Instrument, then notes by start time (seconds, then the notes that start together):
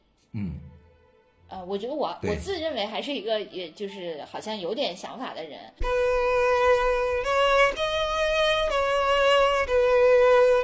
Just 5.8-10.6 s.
violin
5.82 B4
7.24 C#5
7.76 D#5
8.70 C#5
9.67 B4